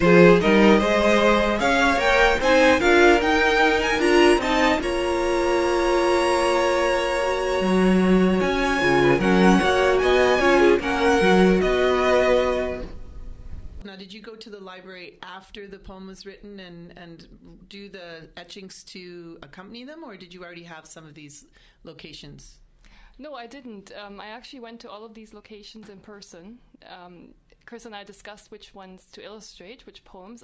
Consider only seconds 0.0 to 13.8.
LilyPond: <<
  \new Staff \with { instrumentName = "violin" } { \time 4/4 \tempo 4 = 150 c''4 dis''2. | f''4 g''4 gis''4 f''4 | g''4. gis''8 ais''4 a''4 | ais''1~ |
ais''1~ | ais''4 gis''2 fis''4~ | fis''4 gis''2 fis''4~ | fis''4 dis''2. | }
  \new Staff \with { instrumentName = "violin" } { \time 4/4 gis'4 ais'4 c''2 | cis''2 c''4 ais'4~ | ais'2. dis''4 | cis''1~ |
cis''1~ | cis''2~ cis''8 b'8 ais'4 | cis''4 dis''4 cis''8 gis'8 ais'4~ | ais'4 b'2. | }
  \new Staff \with { instrumentName = "viola" } { \time 4/4 f'4 dis'4 gis'2~ | gis'4 ais'4 dis'4 f'4 | dis'2 f'4 dis'4 | f'1~ |
f'2 fis'2~ | fis'2 f'4 cis'4 | fis'2 f'4 cis'4 | fis'1 | }
  \new Staff \with { instrumentName = "cello" } { \time 4/4 f4 g4 gis2 | cis'4 ais4 c'4 d'4 | dis'2 d'4 c'4 | ais1~ |
ais2. fis4~ | fis4 cis'4 cis4 fis4 | ais4 b4 cis'4 ais4 | fis4 b2. | }
>>